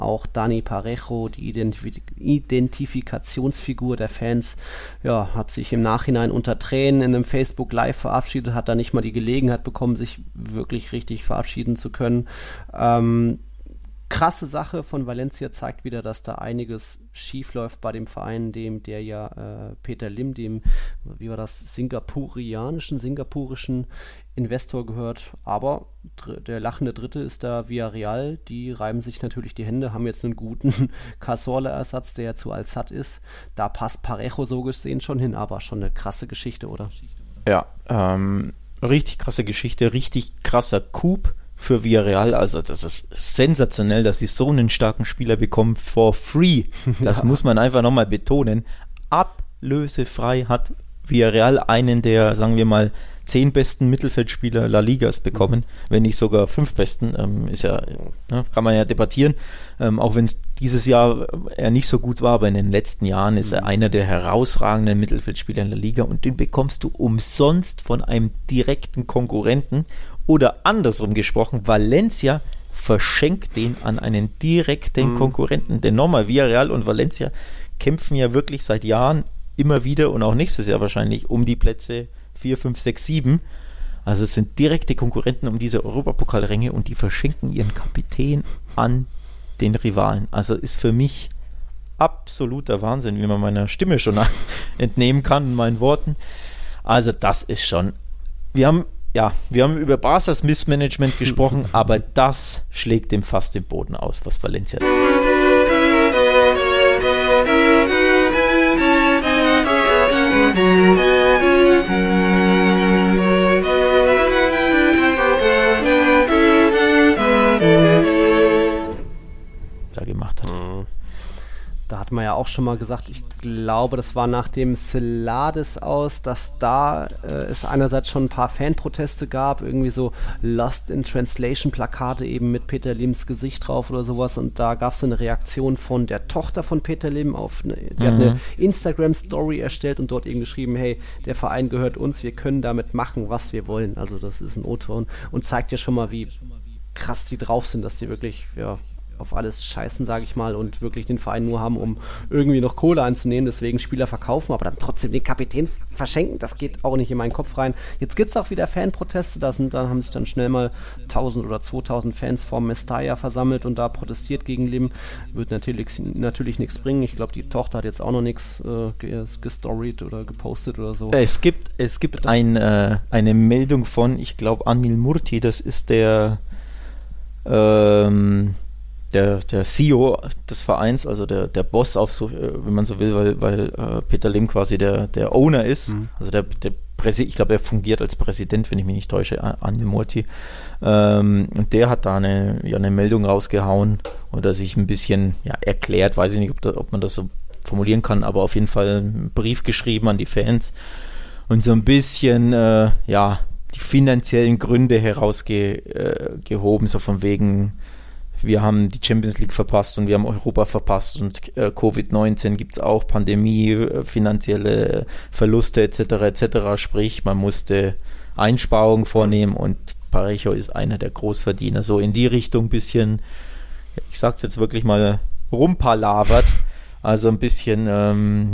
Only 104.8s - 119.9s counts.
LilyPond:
<<
  \new Staff \with { instrumentName = "violin" } { \time 4/4 \tempo 4 = 136 b'2 e''4 dis''4 | cis''4 dis''4 e''4 fis''4 | gis''4 a''4 gis''8 fis''8 e''4 | fis''4 ais''4 gis''4. fis''8~ |
fis''2. cis''4 | dis''4 e''8 fis''8 g''2 | fis''4 g''4 e''4 fis''4 | e''4 d''4 cis''2 | }
  \new Staff \with { instrumentName = "violin" } { \time 4/4 fis'4 b'4. ais'8 b'4 | cis''4 b'4 ais'4 b'4~ | b'4 cis''4 dis''4 cis''4~ | cis''8 b'8 cis''8 ais'8 dis''4 cis''4 |
ais'1 | b'2. c''4~ | c''4 b'4 a'2 | b'4 a'8 gis'8 a'2 | }
  \new Staff \with { instrumentName = "viola" } { \time 4/4 d'4 fis'4 e'4 fis'4~ | fis'2 e'4 fis'4 | e'2 dis'4 gis'4 | cis'4 fis'2 f'4 |
cis'2. fis'4~ | fis'2 e'4. g'8 | a'4 d'4 e'4 d'4 | b4 e'2. | }
  \new Staff \with { instrumentName = "cello" } { \time 4/4 b8 cis'8 d'4 cis'4 b4 | ais4 b4 cis'4 dis'4 | e'4 cis'4 c'4 cis'8 b8 | ais8 gis8 fis4 b4 cis'4 |
fis1 | b4~ b16 e'4~ e'16 d'8 c'8 b8 | a4 b4 cis'4 d'4 | gis4 e4 a2 | }
>>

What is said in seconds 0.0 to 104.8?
auch Dani Parejo, die Identif Identifikationsfigur der Fans, ja, hat sich im Nachhinein unter Tränen in einem Facebook Live verabschiedet, hat da nicht mal die Gelegenheit bekommen, sich wirklich richtig verabschieden zu können. Ähm, krasse Sache von Valencia zeigt wieder, dass da einiges schief läuft bei dem Verein, dem der ja äh, Peter Lim, dem, wie war das, singapurianischen, singapurischen Investor gehört. Aber der lachende Dritte ist da Villarreal. Die reiben sich natürlich die Hände, haben jetzt einen guten Casorla-Ersatz, der ja zu Al-Sad ist. Da passt Parejo so gesehen schon hin, aber schon eine krasse Geschichte, oder? Ja, ähm, richtig krasse Geschichte, richtig krasser Coup für Villarreal. Also das ist sensationell, dass sie so einen starken Spieler bekommen for free. Das muss man einfach nochmal betonen. Ablösefrei hat Villarreal einen der, sagen wir mal, zehn besten Mittelfeldspieler La Ligas bekommen, wenn nicht sogar fünf besten, ähm, ist ja, ne, kann man ja debattieren, ähm, auch wenn es dieses Jahr er nicht so gut war, aber in den letzten Jahren ist er einer der herausragenden Mittelfeldspieler in der Liga und den bekommst du umsonst von einem direkten Konkurrenten oder andersrum gesprochen, Valencia verschenkt den an einen direkten Konkurrenten, denn nochmal, Villarreal und Valencia kämpfen ja wirklich seit Jahren immer wieder und auch nächstes Jahr wahrscheinlich um die Plätze 4, 5, 6, 7. Also es sind direkte Konkurrenten um diese Europapokalränge und die verschenken ihren Kapitän an den Rivalen. Also ist für mich absoluter Wahnsinn, wie man meiner Stimme schon entnehmen kann in meinen Worten. Also das ist schon. Wir haben ja, wir haben über Barca's Missmanagement gesprochen, aber das schlägt dem fast den Boden aus, was Valencia